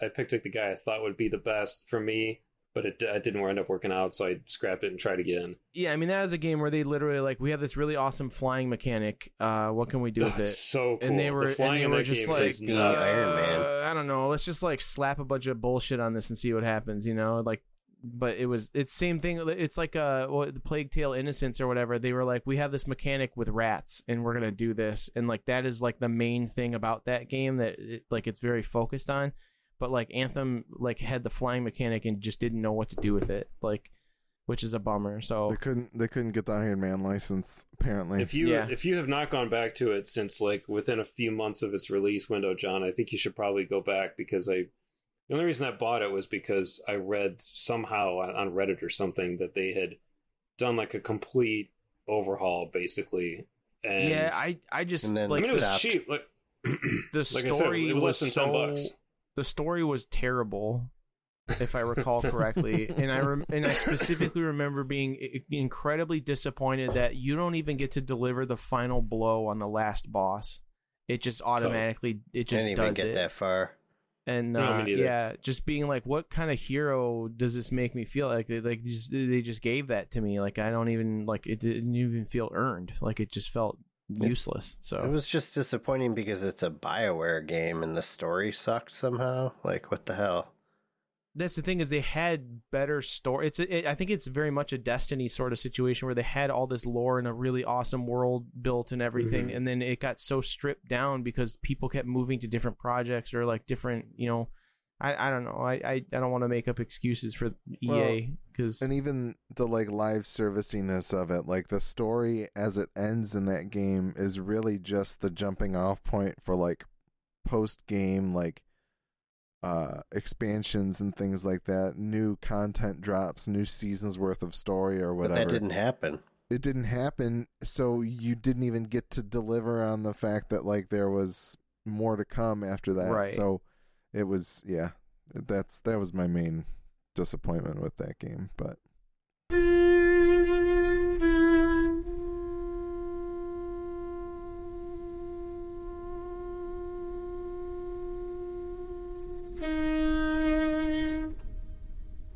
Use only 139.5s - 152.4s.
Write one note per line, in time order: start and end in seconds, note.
139.50 141.18 F4
141.18 142.01 E4
142.01 149.60 F4
149.60 151.29 D#4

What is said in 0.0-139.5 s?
I picked like the guy I thought would be the best for me, but it, it didn't end up working out, so I scrapped it and tried again. yeah. I mean that is a game where they literally like we have this really awesome flying mechanic. Uh, what can we do with That's it? so cool. and they were the flying and they were just game like is being. Iron Man. uh, I don't know. Let's just like slap a bunch of bullshit on this and see what happens. You know, like. But it was it's same thing. It's like uh what, the Plague Tale Innocence or whatever. They were like, we have this mechanic with rats, and we're gonna do this, and like that is like the main thing about that game that it, like it's very focused on. But like Anthem, like had the flying mechanic and just didn't know what to do with it, like, which is a bummer. So They couldn't. They couldn't get the Iron Man license. Apparently, If you Yeah. if you have not gone back to it since like within a few months of its release window, Jon, I think you should probably go back because I the only reason I bought it was because I read somehow on on Reddit or something that they had done like a complete overhaul basically. And yeah, I I just And then I like mean it was cheap. Like the like I said, story it was less than so, ten bucks. The story was terrible, if I recall correctly, and I rem- and I specifically remember being incredibly disappointed that you don't even get to deliver the final blow on the last boss. It just automatically it just didn't does get it. that far. And No, uh, neither. yeah, just being like, what kind of hero does this make me feel like? They like just they just gave that to me. Like I don't even like it didn't even feel earned. Like it just felt useless. So it was just disappointing because it's a Bioware game and the story sucked somehow. Like, what the hell? That's the thing is they had better story. It's it, I think it's very much a Destiny sort of situation where they had all this lore and a really awesome world built and everything, Mhm. and then it got so stripped down because people kept moving to different projects or like different, you know. I, I don't know. I, I, I don't want to make up excuses for EA because and even the like live serviciness of it like the story as it ends in that game is really just the jumping off point for like post game like uh expansions and things like that new content drops new seasons worth of story or whatever. But whatever that didn't happen. it didn't happen so you didn't even get to deliver on the fact that like there was more to come after that Right. so it was yeah that's that was my main disappointment with that game but